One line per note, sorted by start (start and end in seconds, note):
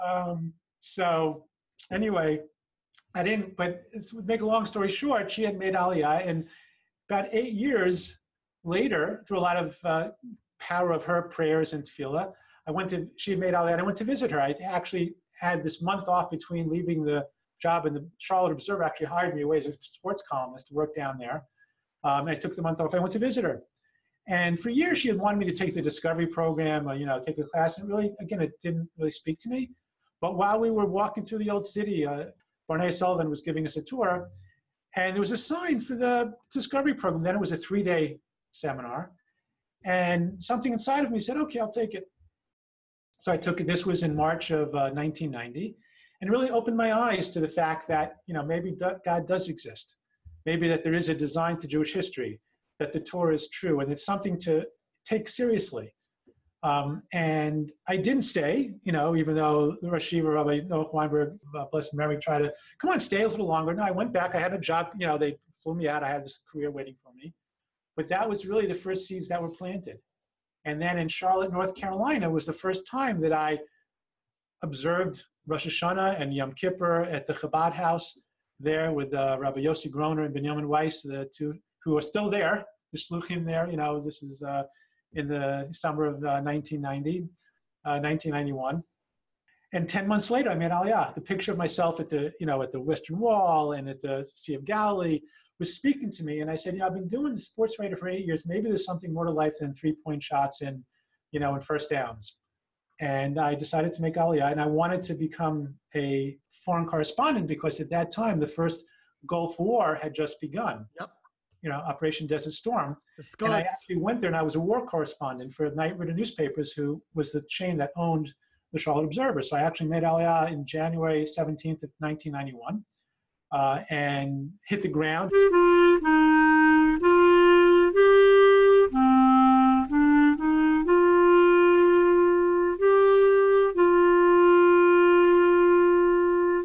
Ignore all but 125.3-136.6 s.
125.30 125.50 G4
125.50 125.98 F4
126.01 126.98 D#4
127.00 127.92 F4
127.92 128.89 G4
128.89 129.86 C4
129.87 130.36 D4
130.36 130.84 D#4
130.84 132.78 F4
132.78 133.74 G4
133.74 136.64 F4